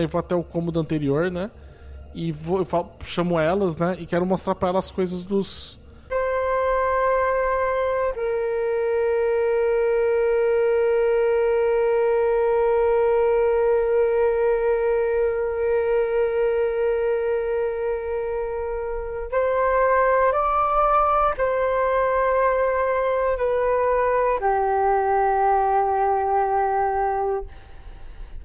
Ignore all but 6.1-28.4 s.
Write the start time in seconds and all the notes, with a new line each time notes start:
6.10 C5
8.15 A#4
19.31 C5
20.32 D5
21.37 C5
23.37 B4
24.40 G4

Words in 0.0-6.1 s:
E vou até o cômodo anterior, né? e vou, eu falo- chamo elas, né? E quero mostrar pra elas coisas dos.